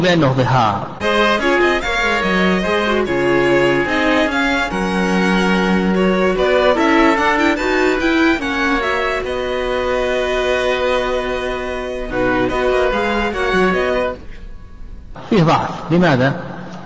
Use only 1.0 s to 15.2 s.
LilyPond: <<
  \new Staff \with { instrumentName = "violin" } { \time 4/4 \tempo 4 = 146 dis''4 cis''8 dis''8 f''4 dis''4~ | dis''4 cis''2 dis''4 | f''4 fis''2. | cis''4 d''4 e''4 fis''8 g''8 |
a''4 g''4 fis''4 e''4 | dis''1~ | dis''2. b'4 | dis''4 f''4 fis''4 dis''4 | }
  \new Staff \with { instrumentName = "oboe" } { \time 4/4 c''4 gis'4 cis''2 | c''4 gis'2.~ | gis'4 ais'2.~ | ais'4 b'4 a'2 |
b'2 cis''2 | b'1~ | b'2. fis'4 | b'2 cis''4. b'8 | }
  \new Staff \with { instrumentName = "viola" } { \time 4/4 gis'4 f'4 ais'2 | gis'8 fis'8 f'2 dis'4 | cis'1 | fis'2 e'4 d'8 e'8 |
fis'4 e'4 cis'4 fis'4~ | fis'1~ | fis'2. dis'4 | fis'4 gis'4 fis'2 | }
  \new Staff \with { instrumentName = "cello" } { \time 4/4 gis4 cis'8 c'8 ais8 gis8 fis4 | gis4 cis2 c'4 | cis'4 fis2.~ | fis4 b4 cis'4 d'4 |
dis'4 e'4 ais2 | b1~ | b2. b,4 | b8 ais8 gis4 ais8 fis8 b4 | }
>>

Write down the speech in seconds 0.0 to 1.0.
بأنه ظهار